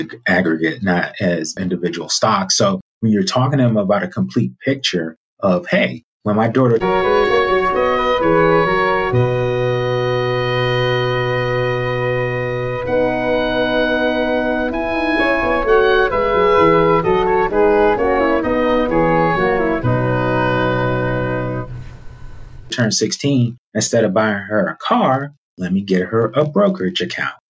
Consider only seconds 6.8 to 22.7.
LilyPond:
<<
  \new Staff \with { instrumentName = "oboe" } { \time 4/4 \tempo 4 = 129 cis''2 dis''4 cis''4~ | cis''4 dis''2.~ | dis''1~ | dis''4 fis''2.~ |
fis''4 gis''2 fis''4 | e''2 dis''8 cis''8 b'4 | cis''4 dis''4 cis''2 | b'1 | }
  \new Staff \with { instrumentName = "flute" } { \time 4/4 ais'8 b'8 cis''4. b'4. | ais'4 b'2.~ | b'1~ | b'1~ |
b'2 cis''2 | b'2 a'4 gis'4 | fis'8 e'8 dis'4 gis'4 fis'8 e'8 | dis'1 | }
  \new Staff \with { instrumentName = "horn" } { \time 4/4 fis'2. gis'4 | fis'1~ | fis'1~ | fis'4 dis'2.~ |
dis'4 e'2 fis'4 | gis'2 fis'4 dis'4 | cis'4 b2 ais4 | fis1 | }
  \new Staff \with { instrumentName = "tuba" } { \time 4/4 fis8 gis8 ais8 fis8 b4 e4 | fis4 b,2.~ | b,1~ | b,4 b2.~ |
b4 e'8 dis'8 cis'8 b8 a4 | gis8 fis8 e4 fis4 gis4 | ais4 b4 e4 fis4 | b,1 | }
>>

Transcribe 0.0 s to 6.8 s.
an aggregate, not as individual stocks. So when you're talking to them about a complete picture of, hey, when my daughter